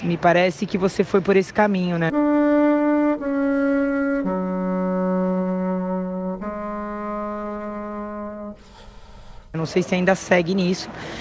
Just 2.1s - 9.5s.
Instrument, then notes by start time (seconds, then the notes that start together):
bassoon
2.10 D4
3.19 C#4
4.23 F#3
6.40 G#3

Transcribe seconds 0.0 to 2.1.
Me parece que você foi por esse caminho, né?